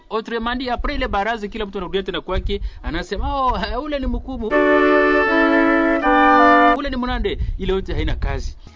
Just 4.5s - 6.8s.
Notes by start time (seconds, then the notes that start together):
4.50 D4 F#4 A4 D5
5.25 C#4 E4 E5
6.01 B3 D4 D5 G5
6.37 F5